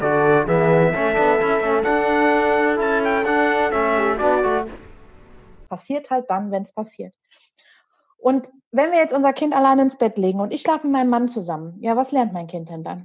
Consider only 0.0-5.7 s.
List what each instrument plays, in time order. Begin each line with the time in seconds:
0.00 cello D3, trombone F#4, horn A4, trumpet D5
0.44 cello E3, trombone B3, horn G#4, trumpet E5
0.92 cello A3, trombone C#4, horn A4
1.14 cello B3, trombone D4
1.40 cello C#4, trombone E4
1.59 cello A3, trombone C#4
1.83 trombone D4, cello D4, trumpet F#5
2.76 cello C#4, trombone E4, trumpet A5
3.04 trumpet G5
3.25 cello D4, trombone D4, trumpet F#5
3.71 cello A3, trombone C#4, trumpet E5
3.96 horn G4
4.16 cello B3, trombone D4, horn F#4, trumpet D5
4.42 cello A3, trombone F#4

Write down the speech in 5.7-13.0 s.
passiert halt dann, wenn es passiert. Und wenn wir jetzt unser Kind allein ins Bett legen und ich schlafe mit meinem Mann zusammen, ja, was lernt mein Kind denn dann?